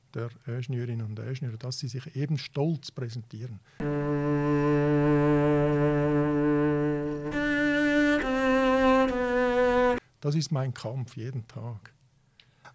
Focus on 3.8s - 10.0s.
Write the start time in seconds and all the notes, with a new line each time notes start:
3.80 D3
7.32 D4
8.22 C4
9.09 B3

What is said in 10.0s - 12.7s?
Das ist mein Kampf jeden Tag.